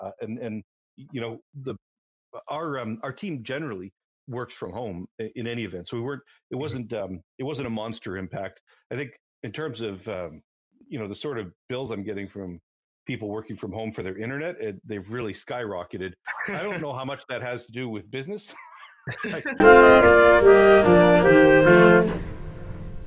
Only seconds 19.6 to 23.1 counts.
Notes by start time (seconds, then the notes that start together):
19.60 A3 C4 F4 F5
19.81 D#5
20.00 A#3 D5
20.40 G3 G4 D#5
20.83 F3 D4 D5
21.23 D#3 G4 C5
21.65 F3 A3 F4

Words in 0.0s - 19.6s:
Uh, and and you know the our um, our team generally works from home in any event. So we weren't it mm-hmm. wasn't um, it wasn't a monster impact. I think in terms of um, you know the sort of bills I'm getting from people working from home for their internet, it, they've really skyrocketed. I don't know how much that has to do with business. you